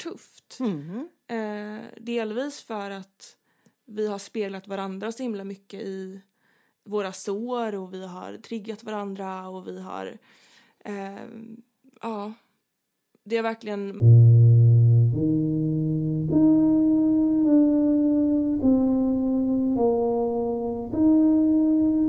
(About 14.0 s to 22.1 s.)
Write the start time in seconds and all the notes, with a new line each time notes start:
14.00 A#2
15.13 D#3
16.31 D#4
17.44 D4
18.62 C4
19.75 A#3
20.92 D#4